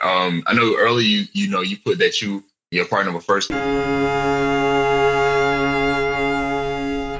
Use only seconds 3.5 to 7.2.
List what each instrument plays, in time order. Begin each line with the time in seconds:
3.50 cello C#3, viola C#4, violin G#4 F5